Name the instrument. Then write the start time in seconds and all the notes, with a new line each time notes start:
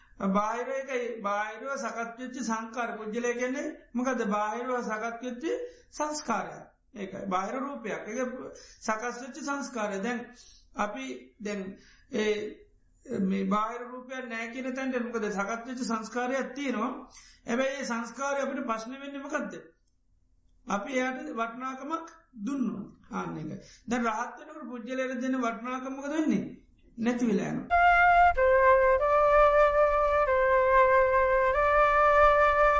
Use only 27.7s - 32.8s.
flute
27.70 F5
28.36 C5
28.99 D5
30.26 C5
31.53 D5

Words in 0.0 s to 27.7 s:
බාහිරයකයි බාහිරුව සකත්වෙච්චි සංකාර පුද්ජලය ගැන්නේ මකද බාහිරුව සකත්වෙච්චි සංස්කාරය ඒකයි බාහිර රූපයක්. එක සකස්වෙච්චි සංස්කාරය. දැන් අපි දැන් ඒ මේ බාහිර රූපය නෑකින තැන්ට මොකද? සකත්වෙච්ච සංස්කාරයක් තියෙනවා. ඇබැයි ඒ සංස්කාරය අපට ප්‍රශ්න වෙන්නමකක්ද අපි එයට වටනාකමක් දුන්න ආන්න එක. ද රාත්තනකට පුද්ජලයට දෙන වටනාකමක දෙන්නේ නැතිවිලෑන